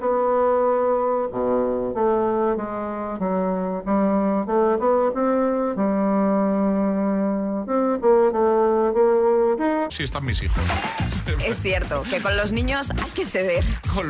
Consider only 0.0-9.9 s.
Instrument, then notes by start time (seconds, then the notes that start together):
bassoon
0.00 B3
1.31 B2
1.94 A3
2.56 G#3
3.19 F#3
3.85 G3
4.46 A3
4.79 B3
5.14 C4
5.75 G3
7.66 C4
8.01 A#3
8.32 A3
8.93 A#3
9.58 D#4